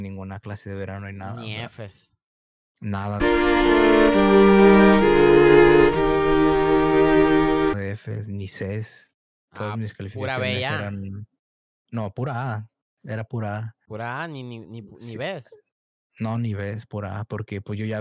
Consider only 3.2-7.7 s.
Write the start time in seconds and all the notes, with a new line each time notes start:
3.20 A#3 D4 F4 A#4
3.67 A3
4.13 G3 G4
4.58 D#4
5.00 D3 F4 G#4
5.93 D#3 D#4 G4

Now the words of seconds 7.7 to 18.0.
de Fs, ni Cs. Todas Ah, mis pura calificaciones B eran. No, pura A. Era pura A. Pura A, ni, ni, ni, ni ves. No, ni ves pura A, porque pues yo ya